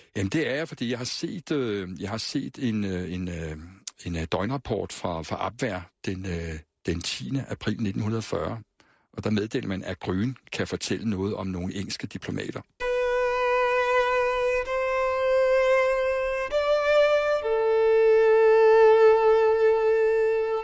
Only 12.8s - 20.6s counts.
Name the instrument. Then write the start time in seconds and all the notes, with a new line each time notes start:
violin
12.80 B4
14.65 C5
16.50 D5
17.42 A4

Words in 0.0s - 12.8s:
Jamen det er jeg, fordi jeg har set, øh, jeg har set en, øh, en, øh, en øh, døgnrapport fra, fra Abwehr den, øh, den 10. april 1940, og der meddeler man, at Grøn kan fortælle noget om nogle engelske diplomater.